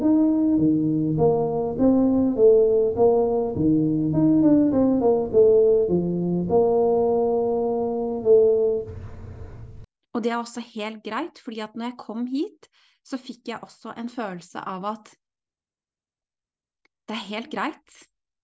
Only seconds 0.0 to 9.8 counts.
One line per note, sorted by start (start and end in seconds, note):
0.00 0.57 D#4
0.57 1.16 D#3
1.17 1.76 A#3
1.78 2.36 C4
2.36 2.94 A3
2.96 3.55 A#3
3.55 4.13 D#3
4.13 4.42 D#4
4.42 4.71 D4
4.72 5.01 C4
5.01 5.30 A#3
5.32 5.88 A3
5.88 6.47 F3
6.49 8.23 A#3
8.23 8.82 A3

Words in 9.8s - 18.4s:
Og det er også helt greit, fordi at når jeg kom hit, så fikk jeg også en følelse av at det er helt greit.